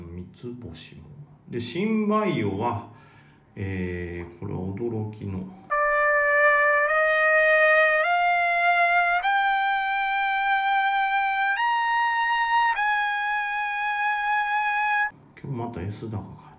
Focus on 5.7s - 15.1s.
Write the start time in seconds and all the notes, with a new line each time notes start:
5.70 D5
6.87 D#5
8.03 F5
9.22 G5
11.56 A#5
12.75 G#5